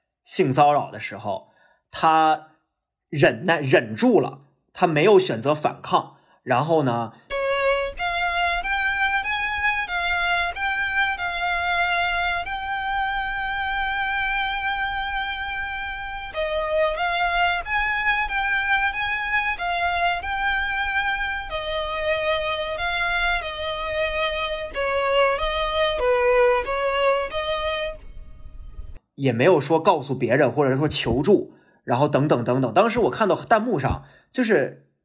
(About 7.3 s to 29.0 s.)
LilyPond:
\new Staff \with { instrumentName = "violin" } { \time 4/4 \tempo 4 = 93 cis''4 f''4 g''4 gis''4 | f''4 g''4 f''2 | g''1~ | g''2 dis''4 f''4 |
gis''4 g''4 gis''4 f''4 | g''2 dis''2 | f''4 dis''2 cis''4 | dis''4 b'4 cis''4 dis''4 | }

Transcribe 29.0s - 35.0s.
也没有说告诉别人，或者说求助，然后等等等等。当时我看到弹幕上，就是